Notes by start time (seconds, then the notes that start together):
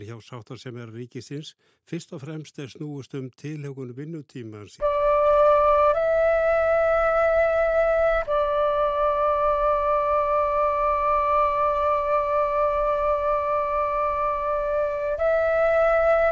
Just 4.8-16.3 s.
4.80 D5
5.93 E5
8.26 D5
15.17 E5